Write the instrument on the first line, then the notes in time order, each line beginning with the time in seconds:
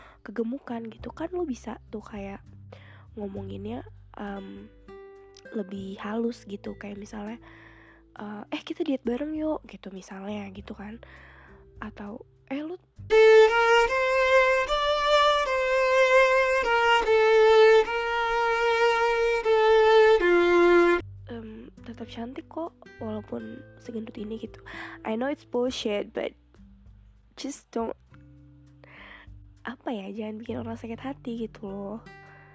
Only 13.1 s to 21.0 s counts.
violin
13.10 A4
13.48 A#4
13.88 C5
14.67 D5
15.45 C5
16.63 A#4
17.05 A4
17.85 A#4
19.43 A4
20.20 F4